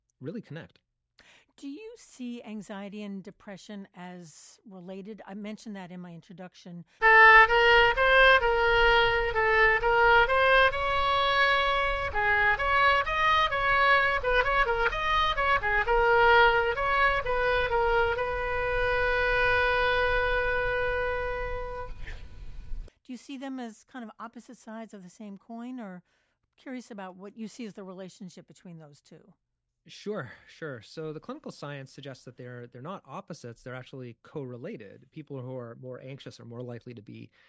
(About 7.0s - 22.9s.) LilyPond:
\new Staff \with { instrumentName = "oboe" } { \time 4/4 \tempo 4 = 129 a'4 ais'4 c''4 ais'4~ | ais'4 a'4 ais'4 c''4 | cis''2. gis'4 | cis''4 dis''4 cis''4. b'8 |
cis''8 ais'8 dis''4 cis''8 gis'8 ais'4~ | ais'4 cis''4 b'4 ais'4 | b'1~ | b'1 | }